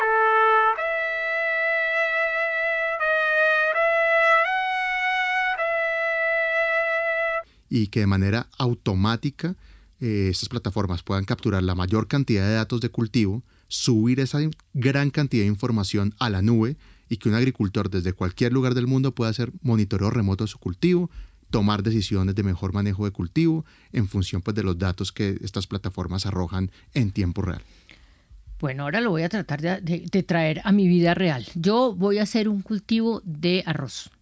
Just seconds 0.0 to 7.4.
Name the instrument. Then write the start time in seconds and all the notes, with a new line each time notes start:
trumpet
0.00 A4
0.77 E5
2.99 D#5
3.73 E5
4.44 F#5
5.57 E5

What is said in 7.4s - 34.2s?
y que de manera automática eh, estas plataformas puedan capturar la mayor cantidad de datos de cultivo, subir esa gran cantidad de información a la nube y que un agricultor desde cualquier lugar del mundo pueda hacer monitoreo remoto de su cultivo, tomar decisiones de mejor manejo de cultivo en función pues, de los datos que estas plataformas arrojan en tiempo real. Bueno, ahora lo voy a tratar de, traer a mi vida real. Yo voy a hacer un cultivo de arroz.